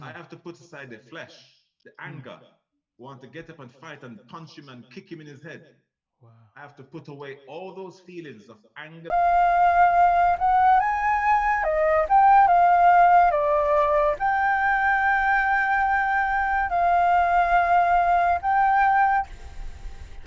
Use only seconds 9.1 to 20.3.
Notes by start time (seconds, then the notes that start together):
9.10 F5
10.38 F#5
10.79 G#5
11.63 D#5
12.08 G5
12.47 F5
13.31 D5
14.19 G5
16.69 F5
18.41 G5